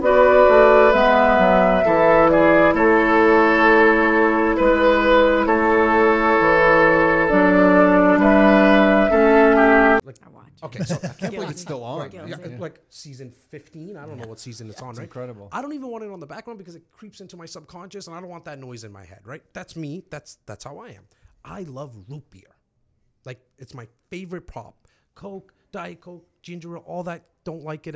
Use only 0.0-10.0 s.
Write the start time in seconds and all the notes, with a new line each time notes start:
0.00 B3 F#4 B4 D5
0.48 A3
0.91 G#3 B3 E5
1.38 F#3
1.84 E3 E4 A4
2.29 G#4 D5
2.73 A3 A4 C#5
4.56 G#3 B4
5.45 A3 A4 C#5
6.40 E3
7.28 F#3 D4 D5
8.17 G3 B4 E5
9.09 A3 C#4 A4
9.55 G4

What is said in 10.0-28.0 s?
Like, I watch. Okay, so I can't believe it's still on. Guilty. yeah, like season 15 i don't know what season it's on right incredible. i don't even want it on the background because it creeps into my subconscious and i don't want that noise in my head right that's me that's that's how i am i love root beer like it's my favorite prop coke diet coke ginger ale all that don't like it